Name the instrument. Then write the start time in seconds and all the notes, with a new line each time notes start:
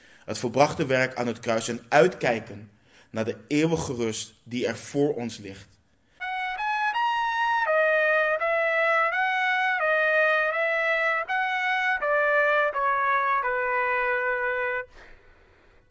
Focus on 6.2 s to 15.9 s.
trumpet
6.20 F#5
6.57 G#5
6.93 A#5
7.66 D#5
8.39 E5
9.11 F#5
9.79 D#5
10.51 E5
11.28 F#5
12.00 D5
12.73 C#5
13.43 B4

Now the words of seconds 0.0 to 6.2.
Het volbrachte werk aan het kruis en uitkijken naar de eeuwige rust die er voor ons ligt.